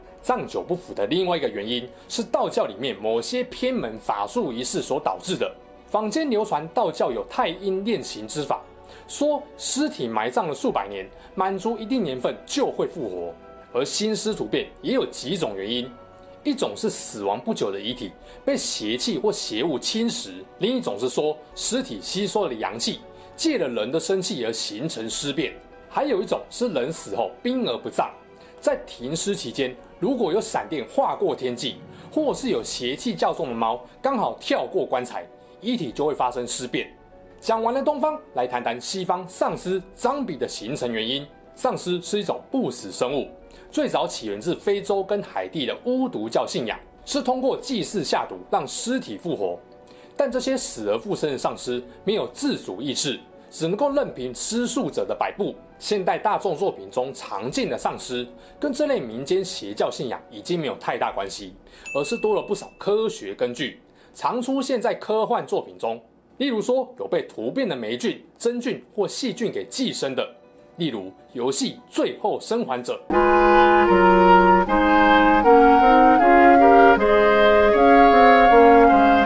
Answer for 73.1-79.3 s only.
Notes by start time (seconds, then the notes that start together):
73.10 G#3 F4 B4 G#5
73.86 F#3 A#4 A#5
74.66 G#3 D#4 C5 G#5
75.43 A#3 C#4 A#4 F#5
75.80 C4 D#4
76.18 C#4 F4 G#4 F5
76.58 G4 A#4
76.96 G#3 G#4 C5 D#5
77.71 C#4 C#5 F5
78.11 C4
78.50 A#3 C#4
78.89 G#3 C5